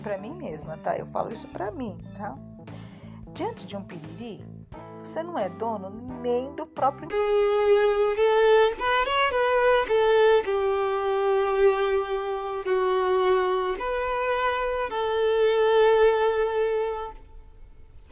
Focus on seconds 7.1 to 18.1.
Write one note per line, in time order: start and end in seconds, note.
7.10 8.16 G#4
8.16 8.72 A4
8.79 9.05 B4
9.05 9.31 C#5
9.31 9.86 B4
9.88 10.43 A4
10.45 12.65 G4
12.65 13.76 F#4
13.79 14.89 B4
14.89 17.12 A4